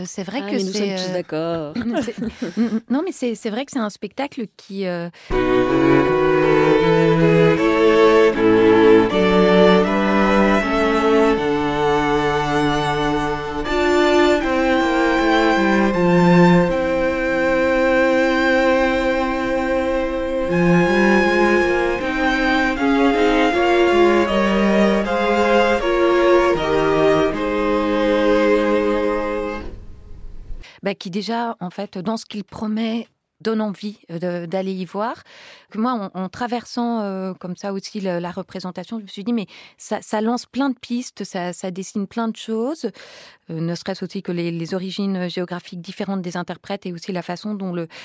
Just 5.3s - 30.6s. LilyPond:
<<
  \new Staff \with { instrumentName = "violin" } { \time 4/4 \tempo 4 = 79 b'2. cis''4 | a'4 d''4 e''2 | fis''2. a''4 | g''2 a''4 g''4~ |
g''1 | gis''2 g''4 f''4~ | f''4 dis''4 f''4 cis''4 | dis''4 c''2. | }
  \new Staff \with { instrumentName = "violin" } { \time 4/4 fis'4. a'4 gis'8 a'4 | e'4 a'4 b'4 a'4~ | a'2. d''4 | c''1~ |
c''1~ | c''2. gis'4 | cis''2 c''4 ais'4~ | ais'4 gis'2. | }
  \new Staff \with { instrumentName = "viola" } { \time 4/4 dis'8 e'8 fis'4 e'2 | cis'4 d'2 cis'4 | d'2. f'4 | e'2 f'4 e'4~ |
e'1 | f'2 dis'4 cis'8 dis'8 | f'4 ais'4 gis'4 f'4 | g'4 dis'2. | }
  \new Staff \with { instrumentName = "cello" } { \time 4/4 b,8 cis8 dis4 e4 a4 | a,4 fis4 g4 a4 | d2. d'4 | c'8 ais8 a8 g8 f4 c'4~ |
c'1 | f8 g8 gis8 ais8 c'4 cis'8 c'8 | ais8 gis8 g4 gis4 ais4 | dis4 gis2. | }
>>